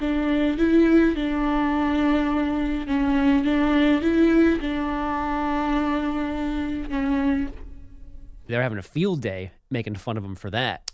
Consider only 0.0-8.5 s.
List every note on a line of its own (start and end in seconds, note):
0.00 0.57 D4
0.57 1.15 E4
1.15 2.87 D4
2.87 3.44 C#4
3.44 4.01 D4
4.01 4.59 E4
4.60 6.89 D4
6.89 7.47 C#4